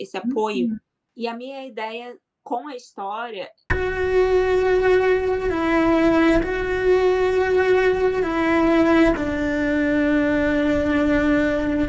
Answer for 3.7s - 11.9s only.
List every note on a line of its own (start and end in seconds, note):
3.70 5.50 F#4
5.50 6.41 E4
6.42 8.22 F#4
8.22 9.13 E4
9.16 11.88 D4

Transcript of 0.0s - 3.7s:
Esse apoio. Uhum. E a minha ideia com a história,